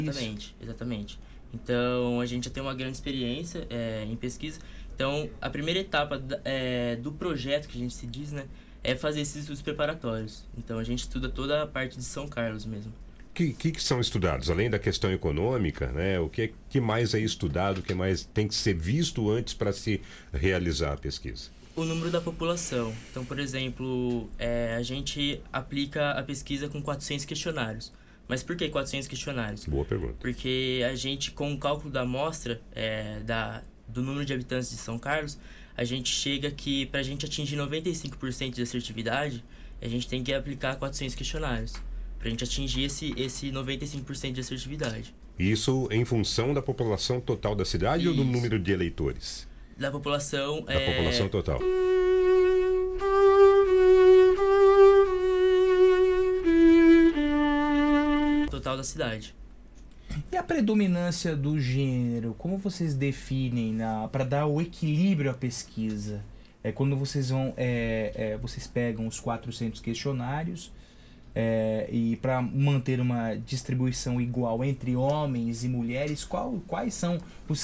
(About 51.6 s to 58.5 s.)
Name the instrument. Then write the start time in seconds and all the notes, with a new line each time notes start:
viola
51.60 F#4
52.99 G4
53.66 F#4
54.36 G4
55.05 F#4
56.44 E4
57.14 D4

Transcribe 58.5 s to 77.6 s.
total da cidade. E a predominância do gênero, como vocês definem para dar o equilíbrio à pesquisa? É quando vocês vão, é, é, vocês pegam os 400 questionários é, e para manter uma distribuição igual entre homens e mulheres, qual- quais são os